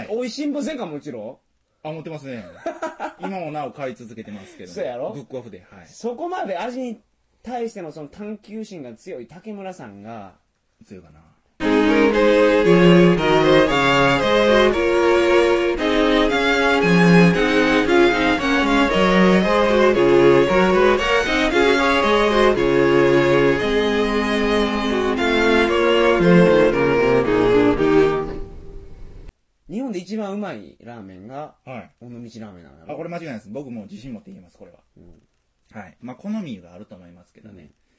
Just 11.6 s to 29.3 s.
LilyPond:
<<
  \new Staff \with { instrumentName = "violin" } { \time 4/4 \tempo 4 = 115 gis'8 ais'8 c''4 cis''4 dis''4 | f''4 dis''4 cis''2 | dis''4 f''4 gis''4 fis''4 | f''4 fis''8 f''8 dis''2 |
cis''2 fis''4 f''4 | dis''4 cis''2 dis''4~ | dis''2 f''4 cis''4 | c''4 ais'4 gis'4 g'4 | }
  \new Staff \with { instrumentName = "violin" } { \time 4/4 dis'4 gis'2 ais'8 c''8 | cis''4 c''4 ais'2 | gis'1~ | gis'4 cis''2 c''4 |
gis'4 ais'8 b'8 cis''8 dis''8 gis'8 cis''8~ | cis''8 c''8 gis'2.~ | gis'4. fis'8 f'2~ | f'2 dis'8 d'8 dis'4 | }
  \new Staff \with { instrumentName = "viola" } { \time 4/4 c'8 cis'8 dis'4 f'4 fis'4 | gis'4. fis'8 f'2 | dis'4 cis'2 dis'4 | f'8 dis'8 cis'4 ais'4 gis'8 fis'8 |
f'4 fis'4 ais'8 dis'8 f'16 fis'16 gis'8~ | gis'8 fis'8 f'2 c'4~ | c'2. ais4 | a4 ais2. | }
  \new Staff \with { instrumentName = "cello" } { \time 4/4 gis2 f4 dis4 | cis4 gis4 ais2 | c'4 cis'4 f4 c'4 | cis'8 c'8 ais8 gis8 fis4 gis4 |
cis4 fis8 gis8 ais8 c'8 cis'4 | gis4 cis2 gis4~ | gis2 a4 ais4 | f8 dis8 cis8 c8 ais,4 dis4 | }
>>